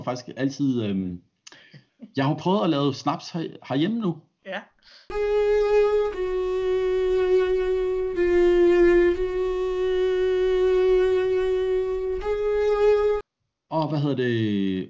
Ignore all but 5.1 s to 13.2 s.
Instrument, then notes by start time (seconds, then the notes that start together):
viola
5.10 G#4
6.13 F#4
8.16 F4
9.15 F#4
12.21 G#4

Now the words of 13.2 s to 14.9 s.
Og hvad hedder det...